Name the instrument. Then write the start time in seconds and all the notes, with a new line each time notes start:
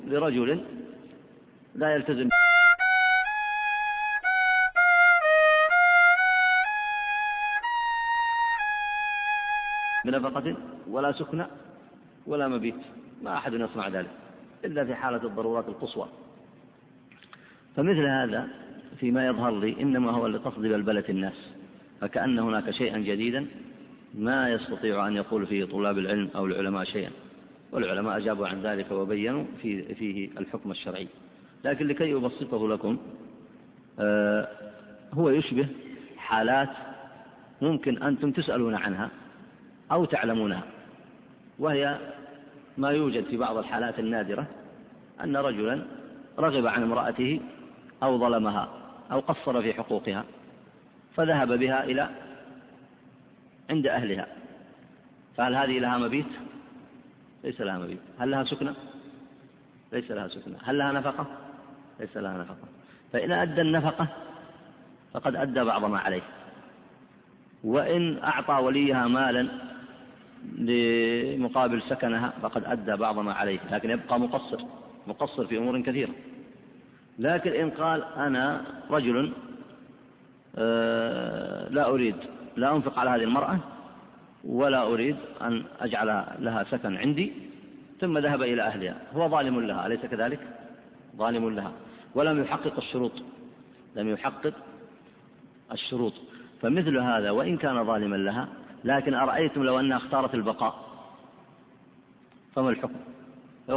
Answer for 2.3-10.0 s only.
trumpet
2.30 F5
2.78 F#5
3.24 G#5
4.22 F#5
4.75 F5
5.20 D#5
5.69 F5
6.16 F#5
6.64 G#5
7.62 A#5
8.57 G#5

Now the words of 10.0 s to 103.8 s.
بنفقة ولا سكنى ولا مبيت. ما أحد يصنع ذلك إلا في حالة الضرورات القصوى. فمثل هذا فيما يظهر لي إنما هو لقصد بلبلة الناس فكأن هناك شيئا جديدا ما يستطيع أن يقول فيه طلاب العلم أو العلماء شيئا. والعلماء أجابوا عن ذلك وبينوا في فيه الحكم الشرعي. لكن لكي أبسطه لكم آه هو يشبه حالات ممكن أنتم تسألون عنها أو تعلمونها. وهي ما يوجد في بعض الحالات النادرة أن رجلا رغب عن امرأته أو ظلمها أو قصر في حقوقها فذهب بها إلى عند أهلها. فهل هذه لها مبيت؟ ليس لها مبيت. هل لها سكنة؟ ليس لها سكنة. هل لها نفقة؟ ليس لها نفقة. فإن أدى النفقة فقد أدى بعض ما عليه. وإن أعطى وليها مالا لمقابل سكنها فقد أدى بعض ما عليه. لكن يبقى مقصر. مقصر في أمور كثيرة. لكن إن قال أنا رجل آه، لا أريد لا أنفق على هذه المرأة ولا أريد أن أجعل لها سكن عندي ثم ذهب إلى أهلها هو ظالم لها أليس كذلك؟ ظالم لها ولم يحقق الشروط لم يحقق الشروط فمثل هذا وإن كان ظالما لها لكن أرأيتم لو أنها اختارت البقاء فما الحكم؟ لو